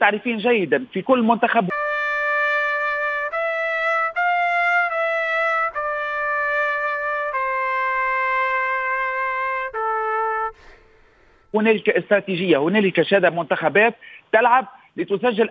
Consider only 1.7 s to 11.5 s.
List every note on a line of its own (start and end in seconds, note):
1.70 3.30 D5
3.31 4.11 E5
4.15 4.90 F5
4.90 5.70 E5
5.74 7.33 D5
7.33 9.73 C5
9.74 10.54 A4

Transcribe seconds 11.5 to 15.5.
هنالك استراتيجية هنالك شهاده منتخبات تلعب لتسجل